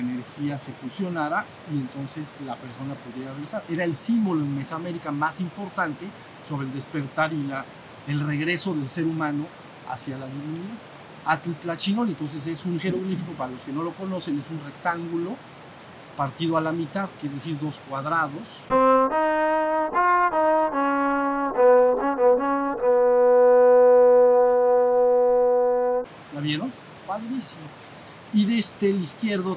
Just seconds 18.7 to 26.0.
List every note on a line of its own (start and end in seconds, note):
18.70 19.10 C4
19.10 19.92 D#4
19.94 20.32 F4
20.32 20.72 D#4
20.72 21.53 C#4
21.56 21.97 B3
22.00 22.16 C#4
22.16 22.37 B3
22.37 22.78 C#4
22.78 26.04 B3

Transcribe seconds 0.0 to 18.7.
energía se fusionara y entonces la persona pudiera realizar. Era el símbolo en Mesoamérica más importante sobre el despertar y la, el regreso del ser humano hacia la divinidad. Atitlachinol, entonces es un jeroglífico, para los que no lo conocen, es un rectángulo partido a la mitad, quiere decir dos cuadrados,